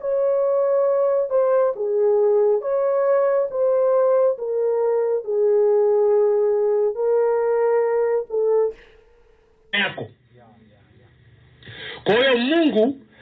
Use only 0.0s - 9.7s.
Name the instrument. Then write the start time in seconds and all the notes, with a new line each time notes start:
horn
0.00 C#5
1.29 C5
1.75 G#4
2.61 C#5
3.50 C5
4.38 A#4
5.24 G#4
6.94 A#4
8.30 A4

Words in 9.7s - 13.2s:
yako. Kwa hiyo mungu